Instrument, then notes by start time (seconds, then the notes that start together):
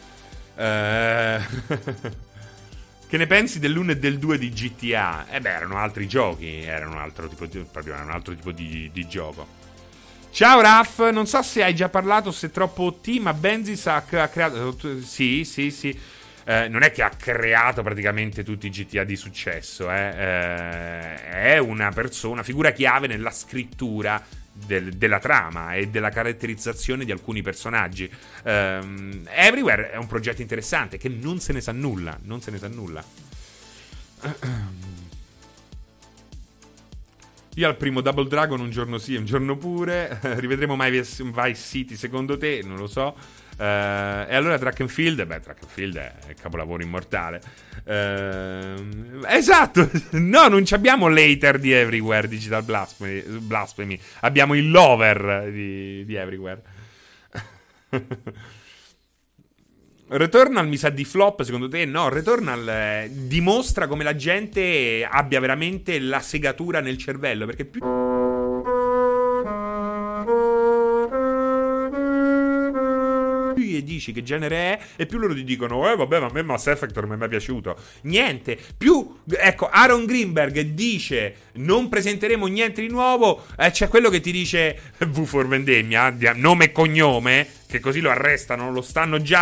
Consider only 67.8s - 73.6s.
bassoon
67.81 B2
68.63 B3
69.43 G#3
70.25 A#3
71.10 C4
71.91 C#4
72.72 C4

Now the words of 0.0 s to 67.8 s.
Eh... che ne pensi dell'1 e del 2 di GTA? Eh beh, erano altri giochi, erano un altro tipo di, proprio un altro tipo di, di gioco. Ciao Raf, non so se hai già parlato, se è troppo OT, ma Benzis ha creato... Sì, sì, sì eh, non è che ha creato praticamente tutti i GTA di successo, eh. Eh, è una persona, figura chiave nella scrittura del, della trama e della caratterizzazione di alcuni personaggi. Um, Everywhere è un progetto interessante che non se ne sa nulla, non se ne sa nulla. Io al primo Double Dragon un giorno sì, un giorno pure. Rivedremo mai Vice City secondo te? Non lo so. Uh, e allora Drackenfield, beh, Drackenfield è capolavoro immortale. Uh, esatto, no, non abbiamo l'hater di Everywhere Digital Blasphemy, Blasphemy. abbiamo il lover di, di Everywhere. Returnal mi sa di flop, secondo te? No, Returnal eh, dimostra come la gente abbia veramente la segatura nel cervello, perché più